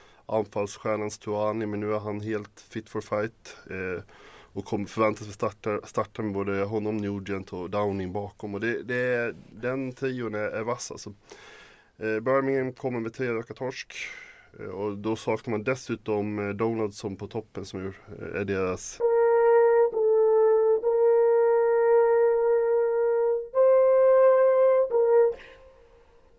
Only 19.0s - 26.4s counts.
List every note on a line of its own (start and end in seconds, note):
19.00 19.91 A#4
19.93 20.82 A4
20.82 23.53 A#4
23.53 24.89 C5
24.90 25.35 A#4